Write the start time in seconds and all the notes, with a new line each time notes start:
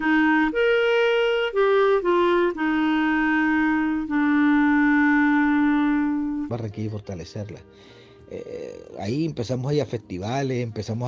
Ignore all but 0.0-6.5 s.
0.00 D#4
0.52 A#4
1.53 G4
2.02 F4
2.54 D#4
4.07 D4